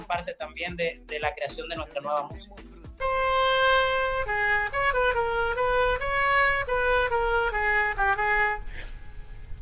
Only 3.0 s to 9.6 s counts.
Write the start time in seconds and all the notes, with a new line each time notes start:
3.00 C5
4.26 G#4
4.72 C#5
4.93 B4
5.14 A#4
5.56 B4
6.00 C#5
6.67 B4
7.10 A#4
7.51 G#4
7.97 G4
8.16 G#4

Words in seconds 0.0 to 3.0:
parte también de, de la creación de nuestra nueva música.